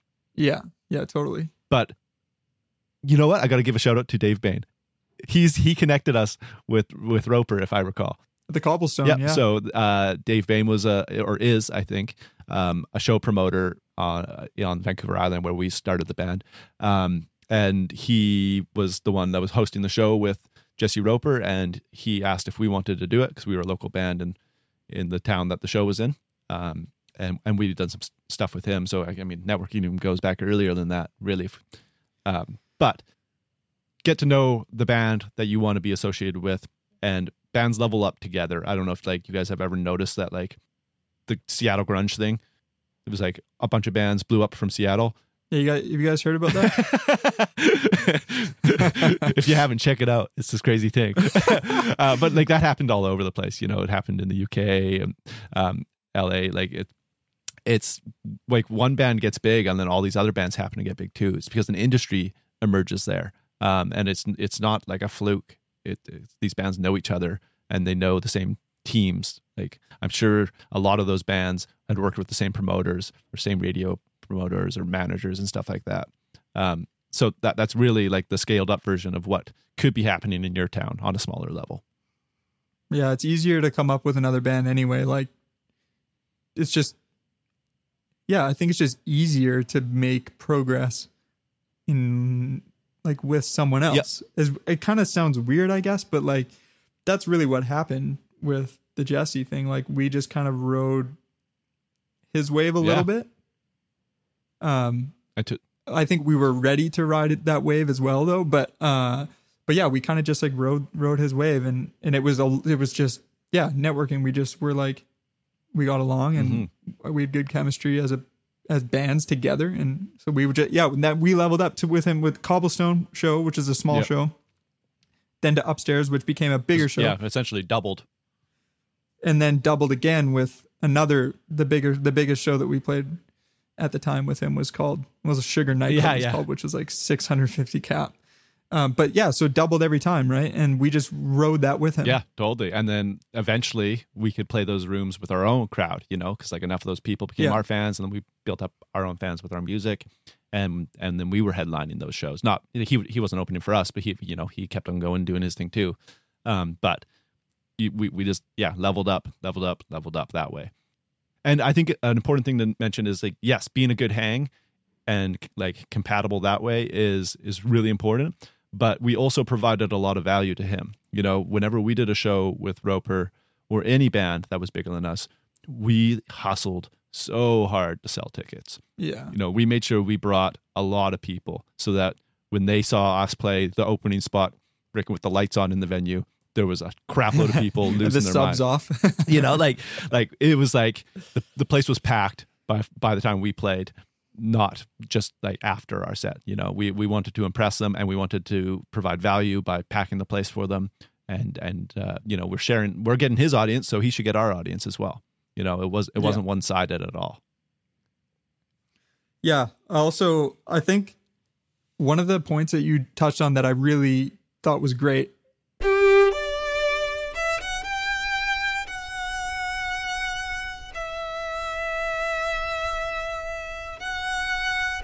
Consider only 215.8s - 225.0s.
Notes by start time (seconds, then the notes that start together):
215.82 G4
216.31 D5
217.34 E5
217.60 F#5
217.83 G5
218.86 F#5
220.94 E5
223.99 F#5